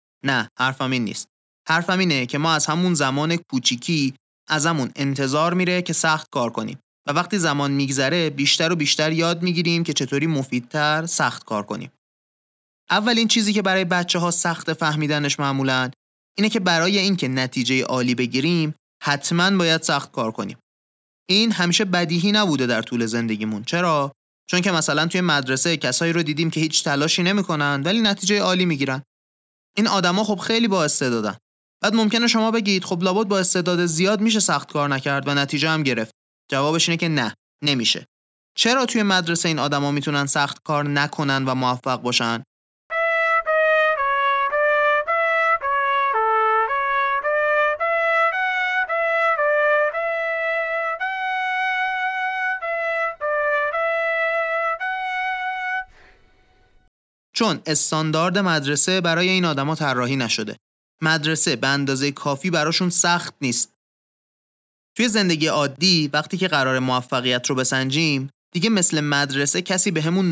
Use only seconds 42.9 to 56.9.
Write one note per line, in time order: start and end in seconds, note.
42.90 43.44 E5
43.46 43.96 D#5
43.96 44.50 C#5
44.51 45.05 D5
45.06 45.60 E5
45.61 46.14 C#5
46.14 46.67 A4
46.67 47.21 C#5
47.22 47.76 D5
47.79 48.32 E5
48.32 48.86 F#5
48.88 49.37 E5
49.37 49.91 D5
49.92 50.99 E5
50.99 52.61 F#5
52.61 53.15 E5
53.20 53.72 D5
53.72 54.79 E5
54.79 55.87 F#5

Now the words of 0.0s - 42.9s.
نه حرفم این نیست. حرفم اینه که ما از همون زمان کوچیکی ازمون انتظار میره که سخت کار کنیم و وقتی زمان میگذره بیشتر و بیشتر یاد می‌گیریم که چطوری مفیدتر سخت کار کنیم. اولین چیزی که برای بچه ها سخت فهمیدنش معمولا اینه که برای اینکه نتیجه عالی بگیریم حتما باید سخت کار کنیم. این همیشه بدیهی نبوده در طول زندگیمون. چرا؟ چون که مثلا توی مدرسه کسایی رو دیدیم که هیچ تلاشی نمی‌کنن ولی نتیجه عالی می‌گیرن. این آدما خب خیلی با استعدادن. بعد ممکنه شما بگید خب لابد با استعداد زیاد میشه سخت کار نکرد و نتیجه هم گرفت. جوابش اینه که نه، نمیشه. چرا توی مدرسه این آدما می‌تونن سخت کار نکنن و موفق باشن؟